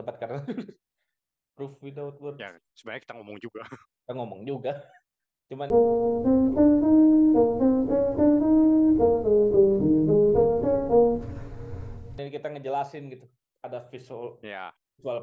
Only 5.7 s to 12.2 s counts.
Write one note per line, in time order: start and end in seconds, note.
5.70 6.24 A#3
6.24 6.51 C4
6.56 6.81 D4
6.81 7.34 D#4
7.34 7.59 A#3
7.59 7.86 C4
7.89 8.16 C#4
8.17 8.40 D4
8.40 8.95 D#4
8.99 9.24 A#3
9.24 9.51 G#3
9.52 9.80 G3
9.80 10.07 D#3
10.07 10.34 G#3
10.34 10.62 A#3
10.62 10.89 C#4
10.89 11.16 A#3